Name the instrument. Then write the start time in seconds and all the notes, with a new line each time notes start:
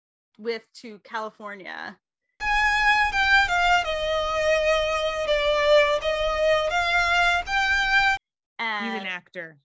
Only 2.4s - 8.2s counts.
violin
2.40 G#5
3.12 G5
3.47 F5
3.84 D#5
5.27 D5
6.01 D#5
6.69 F5
7.46 G5